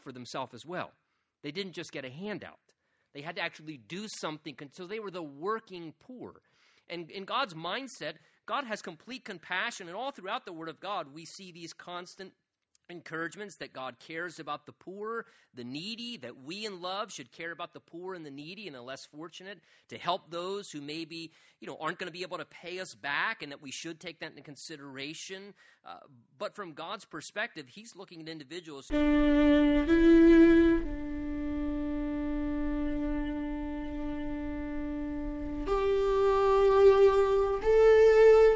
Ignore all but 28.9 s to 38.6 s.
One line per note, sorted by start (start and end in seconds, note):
28.90 29.87 D4
29.87 30.84 E4
30.84 35.67 D4
35.67 37.60 G4
37.62 38.56 A4